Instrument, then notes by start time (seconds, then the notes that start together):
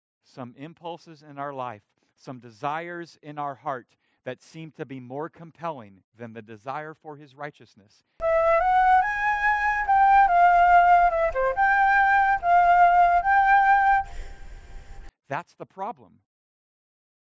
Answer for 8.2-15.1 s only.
flute
8.20 E5
8.60 F#5
9.01 G#5
9.86 G5
10.27 F5
11.10 E5
11.34 C5
11.55 G5
12.42 F5
13.22 G5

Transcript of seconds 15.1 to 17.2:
That's the problem.